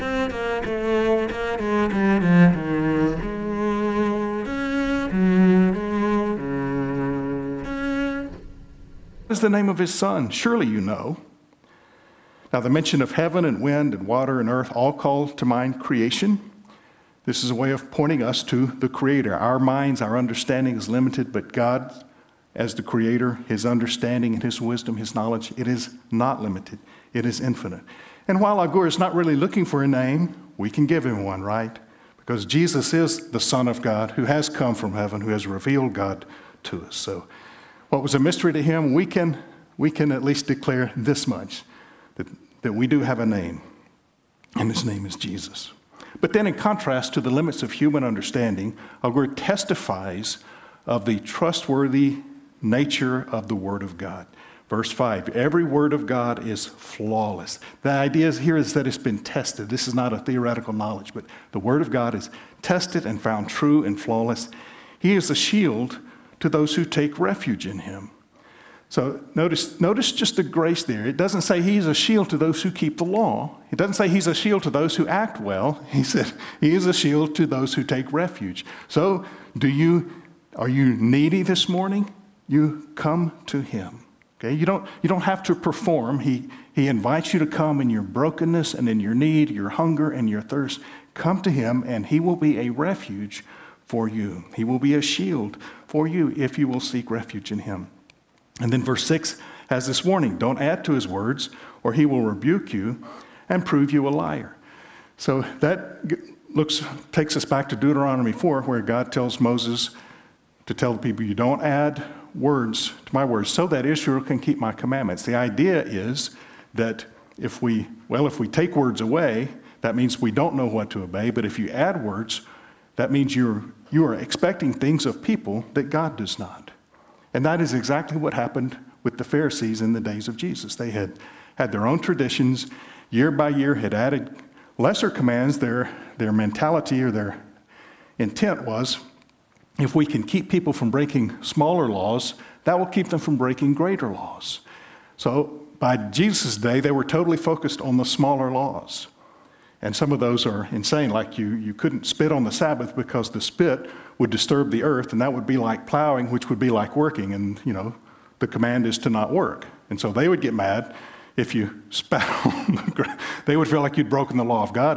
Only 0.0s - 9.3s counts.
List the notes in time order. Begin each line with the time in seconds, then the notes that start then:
0.00 C4
0.30 A#3
0.65 A3
1.30 A#3
1.58 G#3
1.91 G3
2.21 F3
2.53 D#3
3.21 G#3
4.45 C#4
5.11 F#3
5.73 G#3
6.37 C#3
7.64 C#4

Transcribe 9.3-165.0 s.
is the name of his son? Surely you know. Now, the mention of heaven and wind and water and earth all call to mind creation. This is a way of pointing us to the Creator. Our minds, our understanding is limited, but God, as the Creator, His understanding and His wisdom, His knowledge, it is not limited, it is infinite. And while Agur is not really looking for a name, we can give him one, right? Because Jesus is the Son of God who has come from heaven, who has revealed God to us. So, what was a mystery to him, we can, we can at least declare this much that that we do have a name, and his name is Jesus. But then, in contrast to the limits of human understanding, our word testifies of the trustworthy nature of the Word of God. Verse 5 Every Word of God is flawless. The idea here is that it's been tested. This is not a theoretical knowledge, but the Word of God is tested and found true and flawless. He is a shield to those who take refuge in Him. So notice, notice just the grace there. It doesn't say he's a shield to those who keep the law. It doesn't say he's a shield to those who act well. He said he is a shield to those who take refuge. So do you are you needy this morning? You come to him. Okay? You don't, you don't have to perform. He, he invites you to come in your brokenness and in your need, your hunger and your thirst. Come to him, and he will be a refuge for you. He will be a shield for you if you will seek refuge in him. And then verse 6 has this warning don't add to his words, or he will rebuke you and prove you a liar. So that looks, takes us back to Deuteronomy 4, where God tells Moses to tell the people, You don't add words to my words, so that Israel can keep my commandments. The idea is that if we, well, if we take words away, that means we don't know what to obey, but if you add words, that means you're, you are expecting things of people that God does not. And that is exactly what happened with the Pharisees in the days of Jesus. They had had their own traditions, year by year, had added lesser commands. Their, their mentality or their intent was if we can keep people from breaking smaller laws, that will keep them from breaking greater laws. So by Jesus' day, they were totally focused on the smaller laws. And some of those are insane, like you, you couldn't spit on the Sabbath because the spit would disturb the earth, and that would be like plowing, which would be like working. And, you know, the command is to not work. And so they would get mad if you spat on the ground. They would feel like you'd broken the law of God.